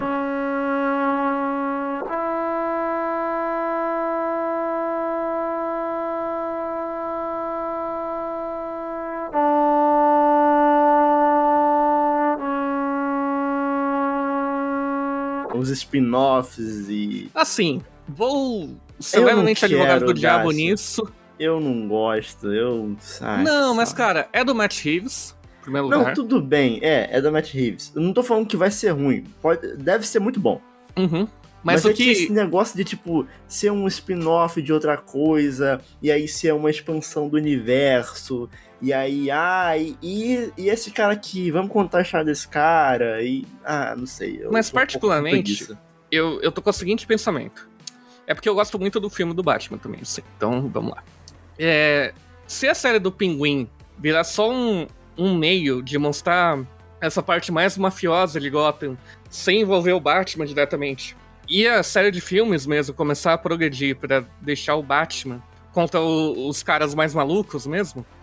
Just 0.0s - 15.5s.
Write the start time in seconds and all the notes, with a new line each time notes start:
0.00 C#4
2.08 E4
9.32 D4
12.38 C#4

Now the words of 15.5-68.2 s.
Os spin-offs e. Assim, vou ser levemente advogado do diabo nisso. Eu não gosto, eu. Ai, não, mas cara, é do Matt Reeves primeiro lugar. Não, tudo bem, é, é da Matt Reeves. Eu não tô falando que vai ser ruim, pode, deve ser muito bom. Uhum. Mas, Mas o é que... esse negócio de, tipo, ser um spin-off de outra coisa, e aí ser uma expansão do universo, e aí, ah, e, e esse cara aqui, vamos contar a história desse cara, e. Ah, não sei. Mas, particularmente, um eu, eu tô com o seguinte pensamento. É porque eu gosto muito do filme do Batman também. Então, vamos lá. É, se a série do Pinguim virar só um, um meio de mostrar essa parte mais mafiosa de Gotham sem envolver o Batman diretamente. E a série de filmes mesmo começar a progredir para deixar o Batman contra o, os caras mais malucos mesmo,